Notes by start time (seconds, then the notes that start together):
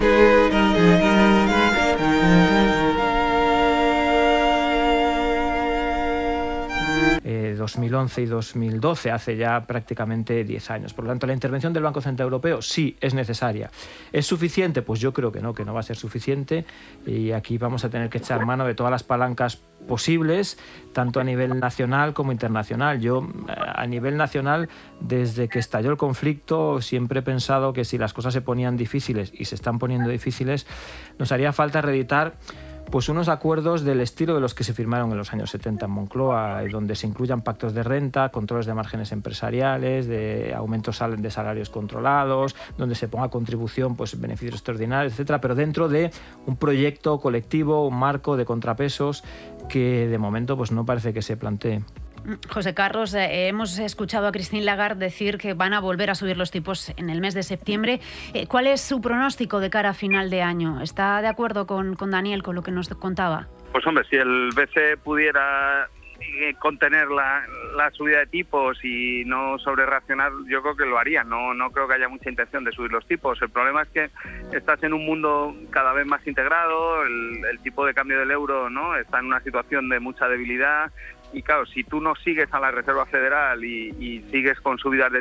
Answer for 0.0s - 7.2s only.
0.00 G#3 D#4 G#4 B4
0.50 G3 A#4 D#5
0.74 F3 G#4
0.99 G3 A#4
1.46 G#3 B4 F5
1.72 A#3 D4 A#4
1.97 D#3 D#4 G5
2.21 F3
2.48 G3
2.73 D#3
2.97 A#3 D4 F5
6.68 G5
6.80 D#3
6.94 E4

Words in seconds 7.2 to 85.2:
2011 eh, y 2012, hace ya prácticamente 10 años. Por lo tanto, la intervención del Banco Central Europeo sí es necesaria. ¿Es suficiente? Pues yo creo que no, que no va a ser suficiente y aquí vamos a tener que echar mano de todas las palancas posibles, tanto a nivel nacional como internacional. Yo, eh, a nivel nacional, desde que estalló el conflicto, siempre he pensado que si las cosas se ponían difíciles y se están poniendo difíciles, nos haría falta reeditar pues unos acuerdos del estilo de los que se firmaron en los años 70 en Moncloa, donde se incluyan pactos de renta, controles de márgenes empresariales, de aumentos de salarios controlados, donde se ponga contribución pues beneficios extraordinarios, etcétera, pero dentro de un proyecto colectivo, un marco de contrapesos que de momento pues no parece que se plantee. José Carlos, eh, hemos escuchado a Christine Lagarde decir que van a volver a subir los tipos en el mes de septiembre. Eh, ¿Cuál es su pronóstico de cara a final de año? ¿Está de acuerdo con, Daniel, con lo que nos contaba? Pues hombre, si el BCE pudiera eh, contener la, subida de tipos y no sobre reaccionar, yo creo que lo haría. No, no creo que haya mucha intención de subir los tipos. El problema es que estás en un mundo cada vez más integrado, el, el tipo de cambio del euro no está en una situación de mucha debilidad y claro, si tú no sigues a la Reserva Federal y, sigues con subidas de